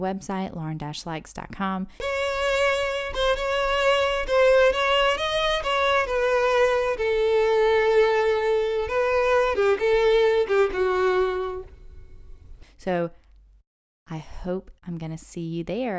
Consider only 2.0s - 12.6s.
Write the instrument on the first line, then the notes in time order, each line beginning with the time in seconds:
violin
2.00 C#5
3.14 C5
3.36 C#5
4.27 C5
4.72 C#5
5.17 D#5
5.63 C#5
6.06 B4
6.97 A4
8.88 B4
9.55 G4
9.79 A4
10.47 G4
10.73 F#4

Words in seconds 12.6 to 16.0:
So I hope I'm going to see you there.